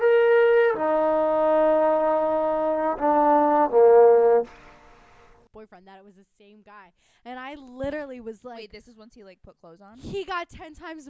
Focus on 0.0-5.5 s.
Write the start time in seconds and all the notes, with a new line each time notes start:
0.00 A#4
0.75 D#4
2.98 D4
3.70 A#3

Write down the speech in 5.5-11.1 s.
boyfriend that it was the same guy." And I literally was like, Wait, this is once he like put clothes on. he got 10 times